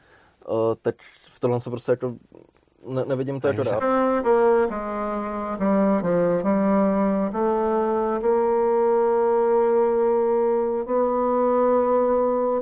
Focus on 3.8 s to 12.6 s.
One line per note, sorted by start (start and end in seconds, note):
3.80 4.23 C4
4.23 4.67 A#3
4.69 5.58 G#3
5.58 6.02 G3
6.02 6.43 F3
6.43 7.31 G3
7.32 8.20 A3
8.21 10.85 A#3
10.85 12.62 B3